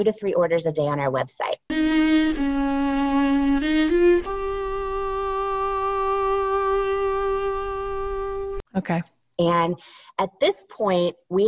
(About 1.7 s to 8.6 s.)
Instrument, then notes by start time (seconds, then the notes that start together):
viola
1.70 D#4
2.36 C#4
3.61 D#4
3.89 F4
4.25 G4